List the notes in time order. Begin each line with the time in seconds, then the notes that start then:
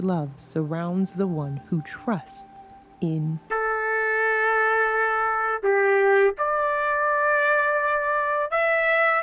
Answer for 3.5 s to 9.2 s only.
3.50 A4
5.62 G4
6.38 D5
8.51 E5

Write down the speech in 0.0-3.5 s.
love surrounds the one who trusts in